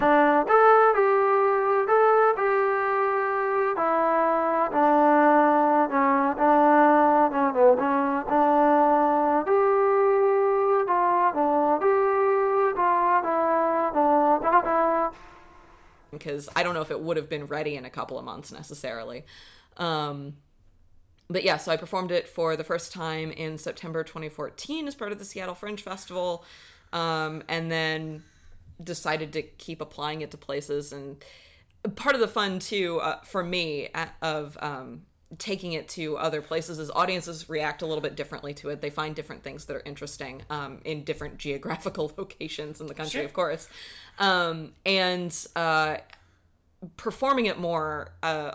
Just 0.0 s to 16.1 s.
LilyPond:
\new Staff \with { instrumentName = "trombone" } { \time 4/4 \tempo 4 = 127 d'4 a'4 g'2 | a'4 g'2. | e'2 d'2~ | d'8 cis'4 d'2 cis'8 |
b8 cis'4 d'2~ d'8 | g'2. f'4 | d'4 g'2 f'4 | e'4. d'4 e'16 f'16 e'4 | }